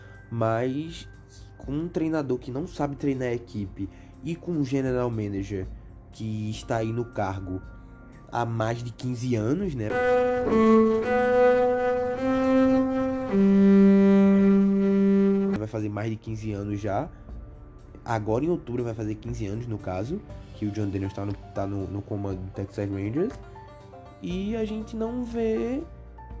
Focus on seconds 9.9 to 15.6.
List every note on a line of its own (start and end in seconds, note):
9.90 10.47 B3
10.50 11.04 A3
11.04 12.16 B3
12.16 13.29 C4
13.29 15.56 G3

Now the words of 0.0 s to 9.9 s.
Mas com um treinador que não sabe treinar a equipe e com um general manager que está aí no cargo há mais de 15 anos, né?